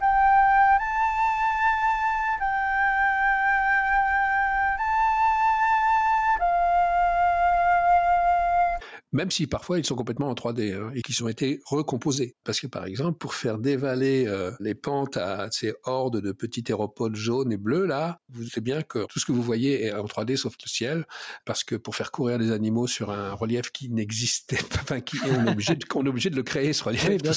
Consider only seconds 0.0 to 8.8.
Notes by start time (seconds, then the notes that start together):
0.00 G5
0.78 A5
2.39 G5
4.77 A5
6.39 F5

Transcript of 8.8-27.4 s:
Même si parfois ils sont complètement en 3D hein, et qui ont été recomposés. Parce que par exemple, pour faire dévaler euh, les pentes à ces hordes de petits théropodes jaunes et bleus là, vous savez bien que tout ce que vous voyez est en 3D sauf le ciel, parce que pour faire courir les animaux sur un relief qui n'existait pas, enfin qui on est obligé de, on est obligé de le créer ce relief oui, bien tout